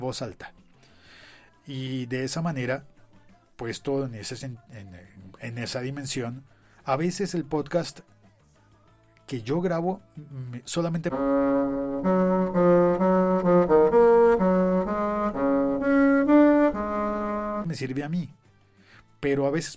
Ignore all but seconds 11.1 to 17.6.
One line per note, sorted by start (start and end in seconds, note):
11.10 12.02 C#3
12.02 12.49 F#3
12.53 12.98 F3
12.98 13.43 F#3
13.43 13.66 F3
13.67 13.90 D#3
13.90 14.37 A#3
14.38 14.85 F#3
14.85 15.32 G#3
15.33 15.79 C#3
15.79 16.25 C#4
16.25 16.72 D4
16.73 17.65 G#3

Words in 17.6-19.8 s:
me sirve a mí, pero a veces